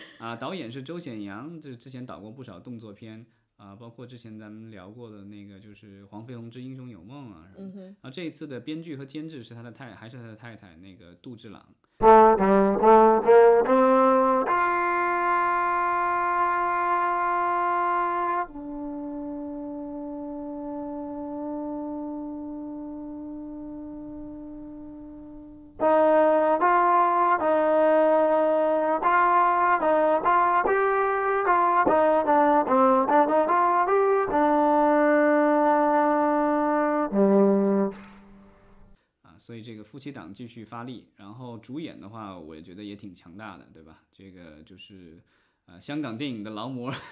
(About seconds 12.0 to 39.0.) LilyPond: \new Staff \with { instrumentName = "trombone" } { \time 4/4 \tempo 4 = 74 a8 g8 a8 ais8 c'4 f'4~ | f'1 | d'1~ | d'1~ |
d'4 dis'4 f'4 dis'4~ | dis'4 f'4 dis'8 f'8 g'4 | f'8 dis'8 d'8 c'8 d'16 dis'16 f'8 g'8 d'8~ | d'2. g4 | }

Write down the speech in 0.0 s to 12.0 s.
啊，导演是周显阳，就之前导过不少动作片啊，包括之前咱们聊过的那个就是《黄飞鸿之英雄有梦》啊。嗯哼。啊，这一次的编剧和监制是他的太还是他的太太那个杜志朗。